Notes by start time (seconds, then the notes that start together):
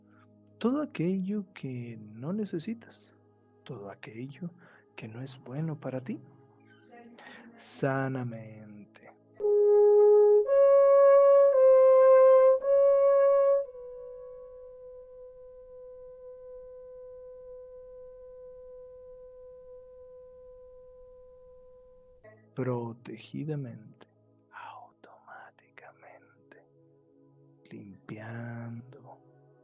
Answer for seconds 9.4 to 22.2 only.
9.40 G#4
10.45 C#5
11.52 C5
12.60 C#5
13.64 B4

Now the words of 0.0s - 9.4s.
todo aquello que no necesitas, todo aquello que no es bueno para ti. Sanamente,